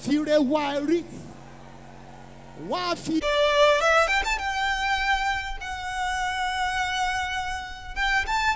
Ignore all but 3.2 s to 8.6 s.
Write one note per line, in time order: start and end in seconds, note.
3.22 3.80 D5
3.80 4.07 E5
4.07 4.22 G5
4.24 4.38 A5
4.38 5.57 G5
5.60 7.95 F#5
7.95 8.25 G5
8.27 8.56 A5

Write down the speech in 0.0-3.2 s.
fi ire wá ẹ rí wọ́n á fi